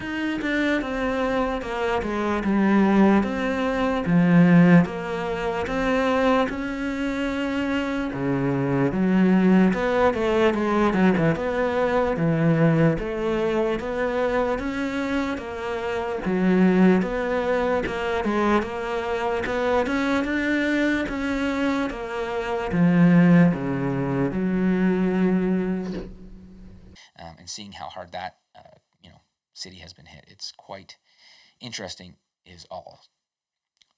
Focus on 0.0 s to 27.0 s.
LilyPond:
\new Staff \with { instrumentName = "cello" } { \time 4/4 \tempo 4 = 74 dis'8 d'8 c'4 ais8 gis8 g4 | c'4 f4 ais4 c'4 | cis'2 cis4 fis4 | b8 a8 gis8 fis16 e16 b4 e4 |
a4 b4 cis'4 ais4 | fis4 b4 ais8 gis8 ais4 | b8 cis'8 d'4 cis'4 ais4 | f4 cis4 fis2 | }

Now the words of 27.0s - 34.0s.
um, and seeing how hard that uh, you know city has been hit, it's quite interesting. Is all.